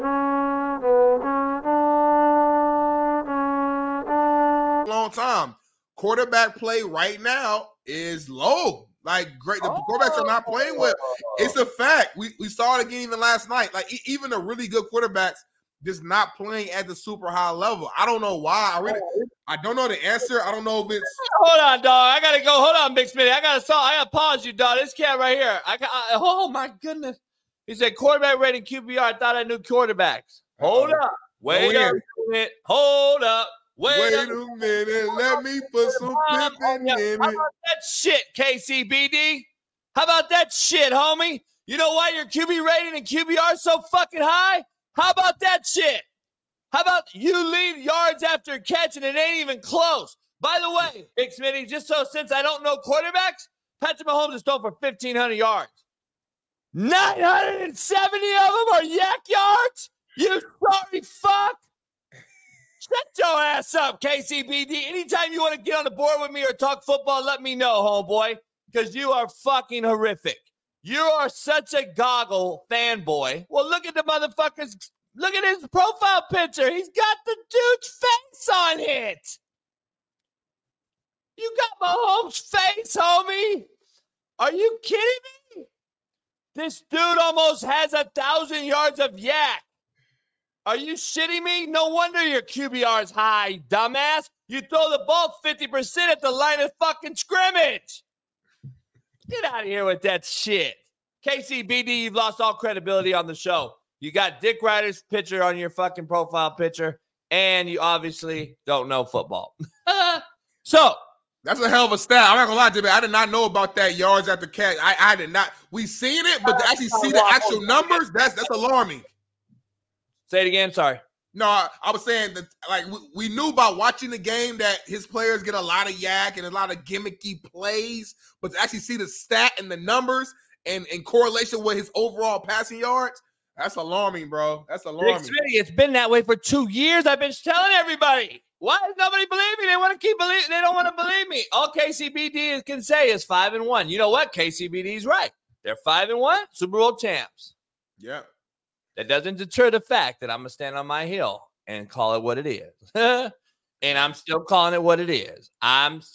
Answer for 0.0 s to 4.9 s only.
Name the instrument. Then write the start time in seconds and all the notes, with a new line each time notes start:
trombone
0.00 C#4
0.80 B3
1.22 C#4
1.63 D4
3.24 C#4
4.07 D4